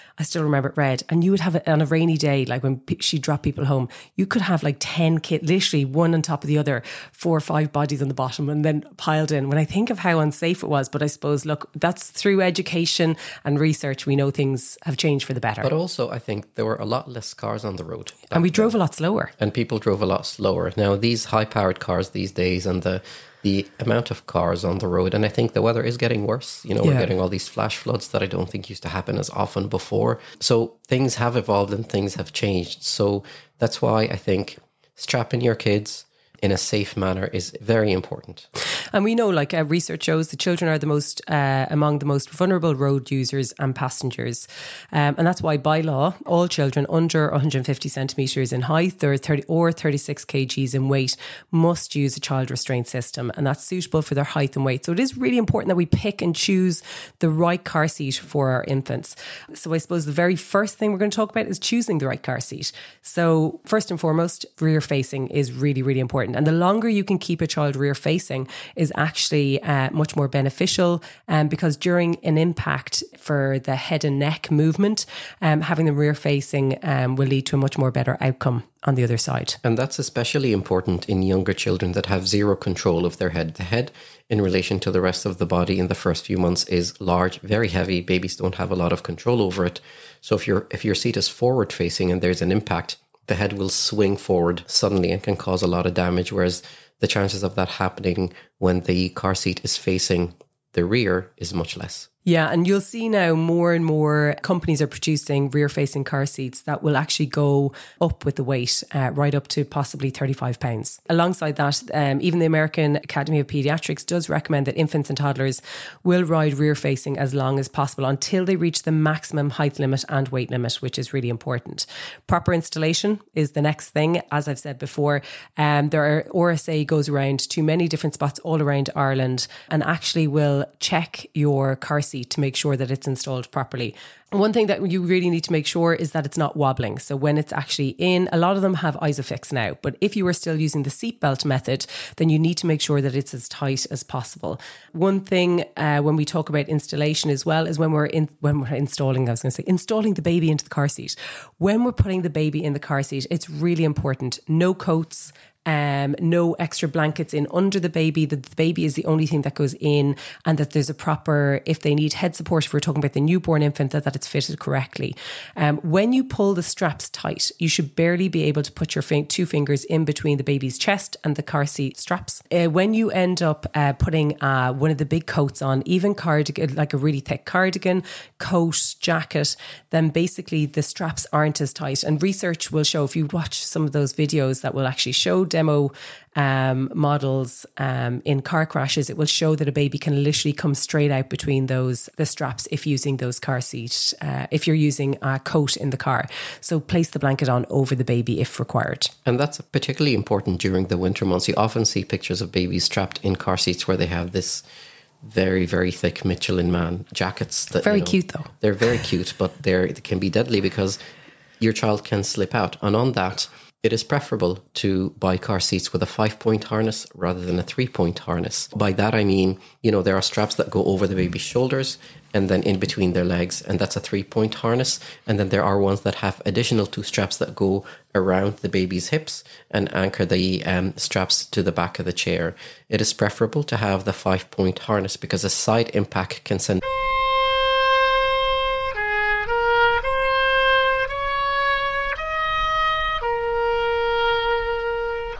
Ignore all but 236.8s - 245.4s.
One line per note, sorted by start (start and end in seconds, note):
236.82 238.94 C5
238.94 239.47 G#4
239.47 240.00 A#4
240.03 241.08 C5
241.08 242.15 C#5
242.17 243.21 D#5
243.21 245.35 A#4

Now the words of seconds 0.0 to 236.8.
I still remember it red. And you would have it on a rainy day, like when she dropped people home, you could have like 10 kids, literally one on top of the other, four or five bodies on the bottom and then piled in. When I think of how unsafe it was, but I suppose, look, that's through education and research, we know things have changed for the better. But also, I think there were a lot less cars on the road. And we drove a lot slower. And people drove a lot slower. Now, these high powered cars these days and the the amount of cars on the road. And I think the weather is getting worse. You know, we're getting all these flash floods that I don't think used to happen as often before. So things have evolved and things have changed. So that's why I think strapping your kids in a safe manner is very important. And we know, like uh, research shows, the children are the most uh, among the most vulnerable road users and passengers, um, and that's why by law, all children under 150 centimeters in height or 30 or 36 kgs in weight must use a child restraint system, and that's suitable for their height and weight. So it is really important that we pick and choose the right car seat for our infants. So I suppose the very first thing we're going to talk about is choosing the right car seat. So first and foremost, rear facing is really really important important. And the longer you can keep a child rear facing is actually uh, much more beneficial um, because during an impact for the head and neck movement, um, having them rear facing um, will lead to a much more better outcome on the other side. And that's especially important in younger children that have zero control of their head. The head, in relation to the rest of the body in the first few months, is large, very heavy. Babies don't have a lot of control over it. So if your if your seat is forward facing and there's an impact, the head will swing forward suddenly and can cause a lot of damage. Whereas the chances of that happening when the car seat is facing the rear is much less. Yeah, and you'll see now more and more companies are producing rear facing car seats that will actually go up with the weight, uh, right up to possibly 35 pounds. Alongside that, um, even the American Academy of Pediatrics does recommend that infants and toddlers will ride rear facing as long as possible until they reach the maximum height limit and weight limit, which is really important. Proper installation is the next thing. As I've said before, um, there are RSA goes around to many different spots all around Ireland and actually will check your car seat to make sure that it's installed properly. One thing that you really need to make sure is that it's not wobbling. So when it's actually in, a lot of them have Isofix now, but if you are still using the seatbelt method, then you need to make sure that it's as tight as possible. One thing uh, when we talk about installation as well is when we're in when we're installing, I was going to say installing the baby into the car seat. When we're putting the baby in the car seat, it's really important. No coats, um, no extra blankets in under the baby, that the baby is the only thing that goes in, and that there's a proper, if they need head support, if we're talking about the newborn infant, that, that it's fitted correctly. Um, when you pull the straps tight, you should barely be able to put your two fingers in between the baby's chest and the car seat straps. Uh, when you end up uh, putting uh, one of the big coats on, even cardigan, like a really thick cardigan, coat, jacket, then basically the straps aren't as tight. And research will show, if you watch some of those videos that will actually show demo um, models um, in car crashes, it will show that a baby can literally come straight out between those the straps if using those car seats. Uh, if you're using a coat in the car, so place the blanket on over the baby if required. And that's particularly important during the winter months. You often see pictures of babies trapped in car seats where they have this very very thick Michelin man jackets. That, very you know, cute though. They're very cute, but they're they can be deadly because your child can slip out. And on that, it is preferable to buy car seats with a five point harness rather than a three point harness. By that I mean, you know, there are straps that go over the baby's shoulders and then in between their legs, and that's a three point harness. And then there are ones that have additional two straps that go around the baby's hips and anchor the um, straps to the back of the chair. It is preferable to have the five point harness because a side impact can send